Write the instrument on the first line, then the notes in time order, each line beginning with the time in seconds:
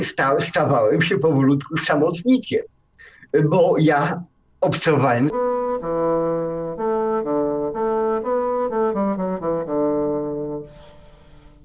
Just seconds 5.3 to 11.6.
bassoon
5.30 B3
5.81 E3
6.76 A3
7.23 D3
7.73 A3
8.22 B3
8.69 A3
8.93 G3
9.16 F#3
9.40 E3
9.65 D3